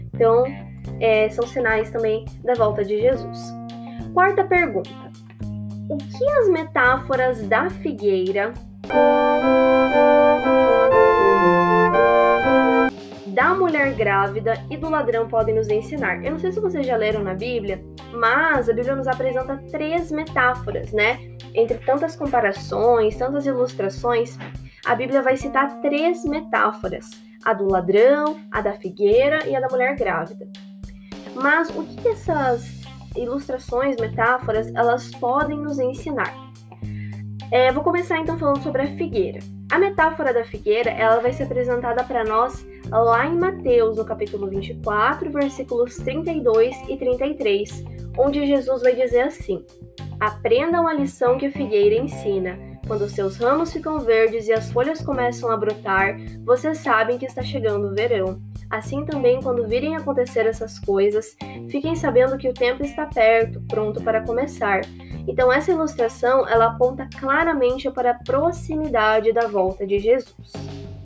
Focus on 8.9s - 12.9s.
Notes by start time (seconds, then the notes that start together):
8.90 B3 D4 D5 G5
9.40 C4 E4 C5
9.90 B3 D4 D5
10.43 C4 E4 C5
10.66 A#3
10.90 A3 F4 A5
11.14 G3 A#4
11.40 F3 C5
11.67 A4
11.91 A#3 D5 G5
12.41 C4 E4 C5
12.63 A#4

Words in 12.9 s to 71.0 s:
da mulher grávida e do ladrão podem nos ensinar. Eu não sei se vocês já leram na Bíblia, mas a Bíblia nos apresenta três metáforas, né? Entre tantas comparações, tantas ilustrações, a Bíblia vai citar três metáforas: a do ladrão, a da figueira e a da mulher grávida. Mas o que essas ilustrações, metáforas, elas podem nos ensinar? É, vou começar então falando sobre a figueira. A metáfora da figueira, ela vai ser apresentada para nós lá em Mateus, no capítulo 24, versículos 32 e 33, onde Jesus vai dizer assim: Aprendam a lição que a figueira ensina. Quando seus ramos ficam verdes e as folhas começam a brotar, vocês sabem que está chegando o verão. Assim também, quando virem acontecer essas coisas, fiquem sabendo que o tempo está perto, pronto para começar. Então essa ilustração, ela aponta claramente para a proximidade da volta de Jesus.